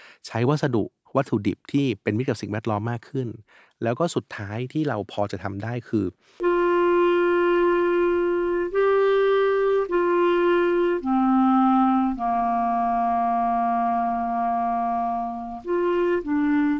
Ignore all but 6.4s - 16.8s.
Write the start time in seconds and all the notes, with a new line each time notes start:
6.40 F4
8.71 G4
9.88 F4
11.00 C4
12.15 A#3
15.64 F4
16.22 D4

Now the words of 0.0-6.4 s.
ใช้วัสดุวัตถุดิบที่เป็นมิตรกับสิ่งแวดล้อมมากขึ้นแล้วก็สุดท้ายที่เราพอจะทำได้คือ